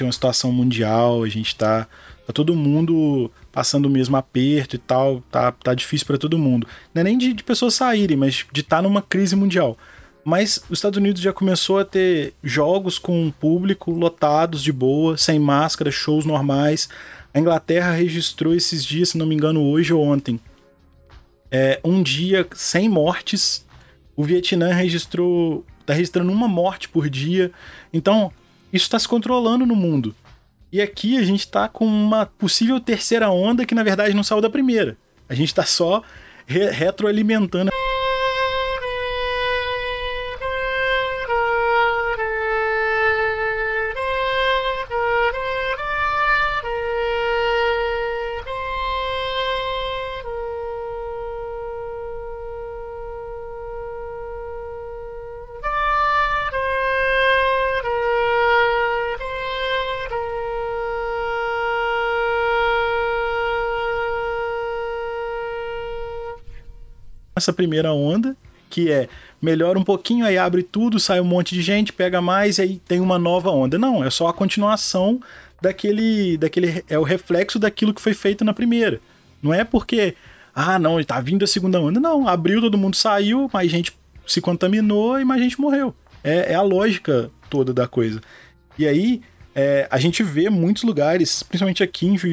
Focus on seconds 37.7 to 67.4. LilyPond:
\new Staff \with { instrumentName = "oboe" } { \time 4/4 \tempo 4 = 67 c''4~ c''16 b'4.~ b'16 c''4 | ais'4 a'2 c''4 | ais'8 c''8 d''4 ais'2 | c''2 ais'2~ |
ais'1 | d''4 c''4. ais'4. | c''4 ais'2.~ | ais'1 | }